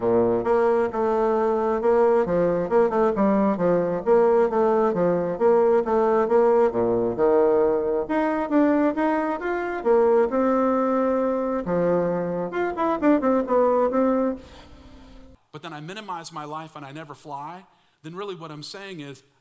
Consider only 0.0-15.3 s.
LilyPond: \new Staff \with { instrumentName = "bassoon" } { \time 4/4 \tempo 4 = 134 ais,4 ais4 a2 | ais4 f4 ais8 a8 g4 | f4 ais4 a4 f4 | ais4 a4 ais4 ais,4 |
dis2 dis'4 d'4 | dis'4 f'4 ais4 c'4~ | c'2 f2 | f'8 e'8 d'8 c'8 b4 c'4 | }